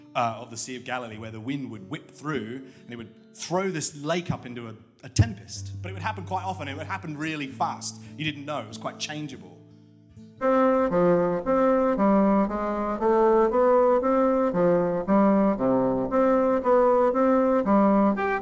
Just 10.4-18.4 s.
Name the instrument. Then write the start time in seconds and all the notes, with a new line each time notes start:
bassoon
10.40 C4
10.89 F3
11.45 C4
11.96 G3
12.48 G#3
12.99 A3
13.50 B3
14.01 C4
14.52 F3
15.06 G3
15.57 C3
16.10 C4
16.63 B3
17.12 C4
17.64 G3
18.15 G4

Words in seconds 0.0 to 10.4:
uh, of the Sea of Galilee where the wind would whip through and it would throw this lake up into a, a tempest. But it would happen quite often, it would happen really fast. You didn't know, it was quite changeable.